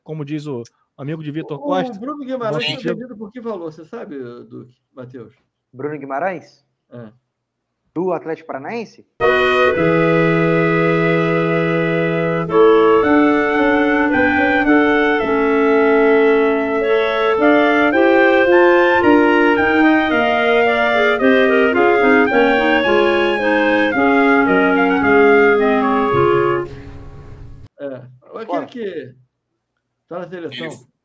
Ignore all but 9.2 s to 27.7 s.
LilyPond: <<
  \new Staff \with { instrumentName = "trumpet" } { \time 4/4 \tempo 4 = 110 dis''4 e''2.~ | e''2 cis''4 fis''4~ | fis''4 g''4 fis''4 e''4~ | e''2. f''4 |
g''4 a''4 ais''4 g''4 | f''2 dis''4 f''4 | g''4 gis''2 f''4 | dis''8 f''16 fis''16 f''4 dis''8 cis''4. | }
  \new Staff \with { instrumentName = "clarinet" } { \time 4/4 b'1~ | b'2 a'2~ | a'4 b'4 a'2~ | a'2 cis''4 d''4 |
c''2 ais'4. dis''8~ | dis''4 d''4 c''8 ais'8 gis'4 | cis''2 c''4 gis'4 | ais'4 gis'2. | }
  \new Staff \with { instrumentName = "clarinet" } { \time 4/4 fis'4 gis'2.~ | gis'2 e'4 d'4~ | d'2. cis'4~ | cis'2 a'2 |
g'4 f'2 dis'4 | ais'4. gis'8 g'4 f'8 dis'8 | cis'8 dis'8 f'4 dis'4 cis'4~ | cis'2 c'4 f'4 | }
  \new Staff \with { instrumentName = "tuba" } { \time 4/4 b4 e2.~ | e2 a4 d'4 | cis'4 b8 cis'8 d'4 a4~ | a2. d'4 |
e'4 f'4 d'4 dis'4 | ais2 c'4 cis'8 c'8 | ais4 gis2 cis'4 | fis4 gis2 cis4 | }
>>